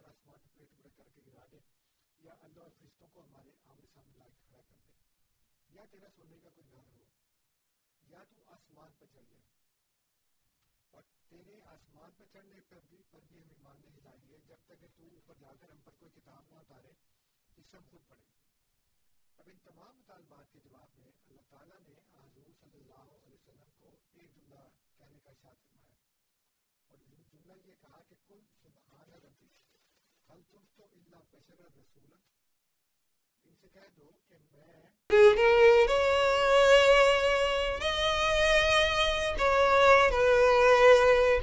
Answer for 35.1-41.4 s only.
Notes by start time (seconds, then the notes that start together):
35.10 G#4
35.36 A#4
35.87 C#5
37.80 D#5
39.38 C#5
40.11 B4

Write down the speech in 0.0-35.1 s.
آسمان ٹکڑے ٹکڑے کر کے گرا دے یا اللہ اور فرشتوں کو ہمارے آمنے سامنے لا کے کھڑا کر دے یا تیرا سونے کا کوئی گھر ہو، یا تو آسمان پہ چڑھ جائے۔ اور تیرے آسمان پہ چڑھنے پر بھی پر بھی ہم ایمان نہیں لائیں گے، جب تک کہ تو اوپر جا کر ہم پر کوئی کتاب نہ اتارے، جس سے ہم خود پڑھیں۔ اب ان تمام مطالبات کے جواب میں اللہ تعالیٰ نے حضور صلی اللہ علیہ وسلم کو ایک جملہ کہنے کا اشارت فرمایا اور جملہ یہ کہا کہ کل سبحان ربی حل تم تو اللہ بشر رسول ان سے کہہ دو کہ میں،